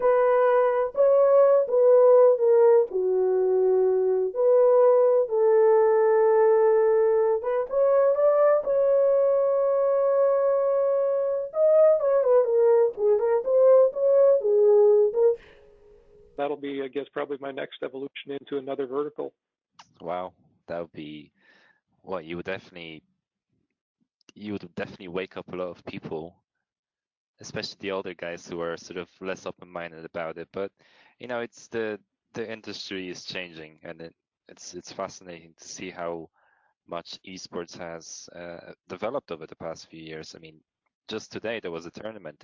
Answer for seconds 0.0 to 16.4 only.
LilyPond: \new Staff \with { instrumentName = "horn" } { \time 4/4 \tempo 4 = 125 b'2 cis''4. b'8~ | b'4 ais'4 fis'2~ | fis'4 b'2 a'4~ | a'2.~ a'8 b'8 |
cis''4 d''4 cis''2~ | cis''1 | dis''4 cis''8 b'8 ais'4 gis'8 ais'8 | c''4 cis''4 gis'4. ais'8 | }